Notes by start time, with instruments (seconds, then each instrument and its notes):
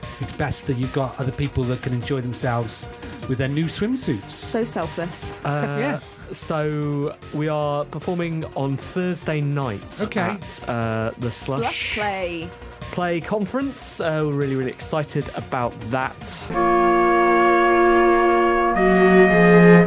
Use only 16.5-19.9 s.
16.50 clarinet A#3, cello A#3, viola F4, trumpet C#5
18.74 cello F#3, viola F#4, trumpet D#5
19.29 cello F3, viola G#4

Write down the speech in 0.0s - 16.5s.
It's best that you've got other people that can enjoy themselves with their new swimsuits. so selfless. Uh, Yeah. So we are performing on Thursday night Okay. at uh, the Slush, Slush play. Play Conference. Uh, we're really, really excited about that.